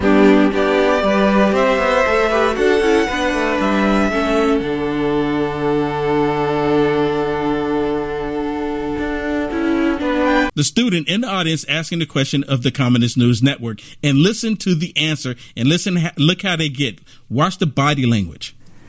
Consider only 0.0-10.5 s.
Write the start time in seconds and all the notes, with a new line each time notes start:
0.00 G3 B3 D4 G4
0.51 B3 D4 G4 D5
1.00 G3 G4 B4
1.52 C4 C5 E5
1.78 B3
2.06 A3 A4
2.29 G4 B4
2.52 D4 F#4 A4 F#5
2.80 C#4 E4
3.07 B3 D4 B4
3.33 A3
3.59 G3 E5
4.10 A3 C#4 A4
4.58 D3 D4 F#5
8.98 D4
9.51 C#4 E4
9.98 B3 D4 B4
10.25 G5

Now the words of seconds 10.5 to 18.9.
the student in the audience asking the question of the Communist News Network and listen to the answer and listen look how they get. Watch the body language.